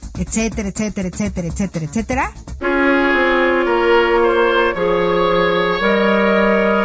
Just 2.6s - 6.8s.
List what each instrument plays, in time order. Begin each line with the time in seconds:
2.60 bassoon C#4, clarinet F4, oboe G#4, flute C#5
3.13 bassoon C4
3.65 bassoon A#3, oboe A#4
4.23 oboe C5
4.74 bassoon F3, clarinet G#4, oboe C#5
5.80 bassoon G3, clarinet A#4, flute D#5